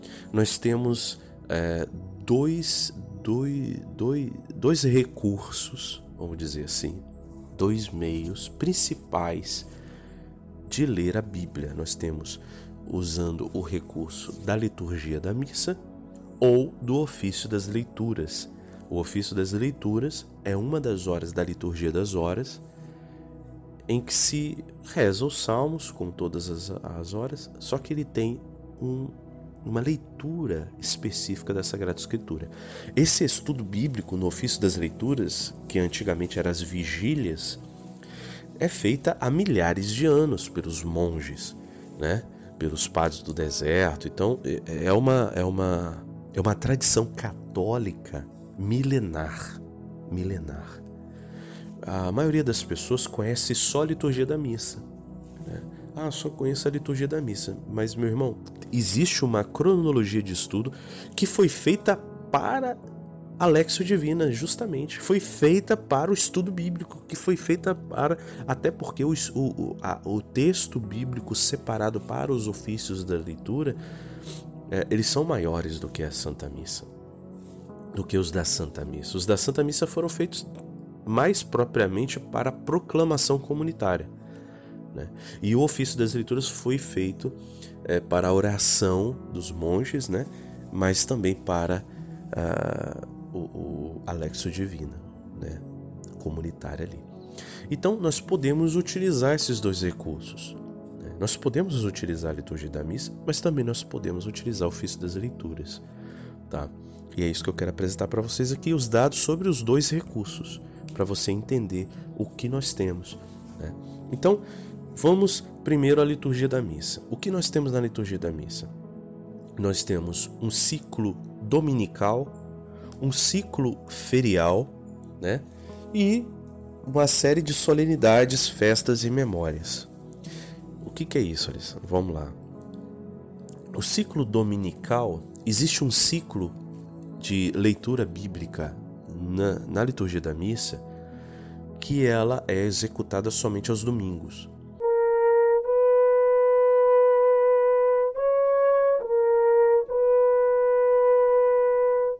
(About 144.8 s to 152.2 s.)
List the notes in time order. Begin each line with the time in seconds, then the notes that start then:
144.80 A#4
145.64 B4
148.15 C#5
149.01 A#4
149.88 B4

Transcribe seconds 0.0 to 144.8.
Nós temos é, dois, dois, dois, dois recursos, vamos dizer assim, dois meios principais de ler a Bíblia. Nós temos usando o recurso da liturgia da missa ou do ofício das leituras. O ofício das leituras é uma das horas da liturgia das horas em que se reza os salmos, com todas as, as horas, só que ele tem um uma leitura específica da Sagrada Escritura. Esse estudo bíblico no ofício das leituras, que antigamente eram as vigílias, é feita há milhares de anos pelos monges, né? pelos padres do deserto. Então é, é uma, é uma, é uma tradição católica milenar. Milenar. A maioria das pessoas conhece só a liturgia da missa. Né? Ah, só conheço a liturgia da missa. Mas, meu irmão, existe uma cronologia de estudo que foi feita para a Lexio Divina, justamente. Foi feita para o estudo bíblico, que foi feita para. Até porque o, o, a, o texto bíblico separado para os ofícios da leitura, é, eles são maiores do que a Santa Missa. Do que os da Santa Missa. Os da Santa Missa foram feitos mais propriamente para proclamação comunitária. Né? E o ofício das leituras foi feito é, para a oração dos monges, né? mas também para uh, o, o Alexo Divina, né? comunitária ali. Então, nós podemos utilizar esses dois recursos. Né? Nós podemos utilizar a liturgia da missa, mas também nós podemos utilizar o ofício das leituras. Tá? E é isso que eu quero apresentar para vocês aqui, os dados sobre os dois recursos, para você entender o que nós temos. Né? Então, vamos primeiro à liturgia da missa. O que nós temos na liturgia da missa? Nós temos um ciclo dominical, um ciclo ferial, né? E uma série de solenidades, festas e memórias. O que, que é isso, Alessandro? Vamos lá. O ciclo dominical, existe um ciclo de leitura bíblica na, na liturgia da missa que ela é executada somente aos domingos.